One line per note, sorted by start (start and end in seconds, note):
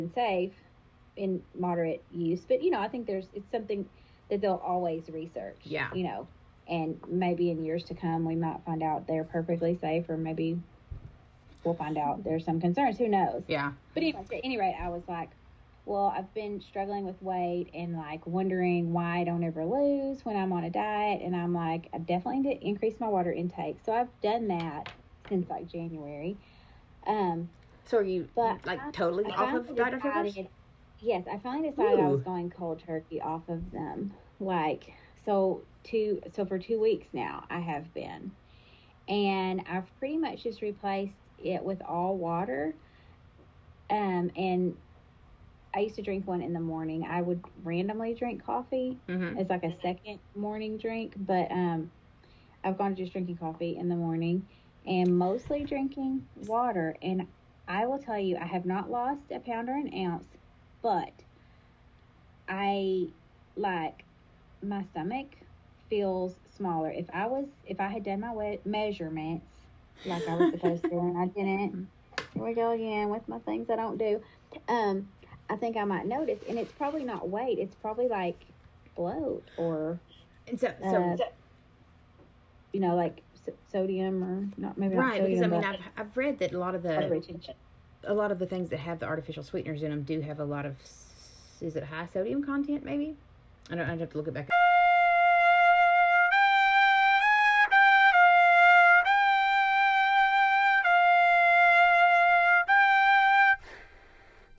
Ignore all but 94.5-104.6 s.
94.50 96.31 F5
96.31 97.20 G5
97.20 97.66 G#5
97.71 98.12 G5
98.12 99.03 F5
99.04 100.83 G5
100.83 102.65 F5
102.67 103.58 G5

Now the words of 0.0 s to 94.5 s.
and safe in moderate use. But you know, I think there's it's something that they'll always research. Yeah. You know, and maybe in years to come we might find out they're perfectly safe, or maybe we'll find out there's some concerns. Who knows? Yeah. But anyway, at any rate, I was like, well, I've been struggling with weight and like wondering why I don't ever lose when I'm on a diet. And I'm like, I definitely need to increase my water intake. So I've done that since like January. Um, so are you like I, totally I off of diet decided, Yes, I finally decided Ooh. I was going cold turkey off of them. Like, so two, so for two weeks now I have been. And I've pretty much just replaced it with all water. Um, and I used to drink one in the morning. I would randomly drink coffee mm-hmm. as like a second morning drink, but um, I've gone to just drinking coffee in the morning and mostly drinking water. And I will tell you, I have not lost a pound or an ounce, but I like my stomach feels smaller. If I was, if I had done my measurements like I was supposed to, and I didn't, here we go again with my things I don't do. Um, I think I might notice, and it's probably not weight. It's probably like bloat or and so, so uh, you know, like sodium or not maybe right. Not sodium, because I mean, I've I've read that a lot of the a lot of the things that have the artificial sweeteners in them do have a lot of is it high sodium content maybe. I don't. I'd have to look it back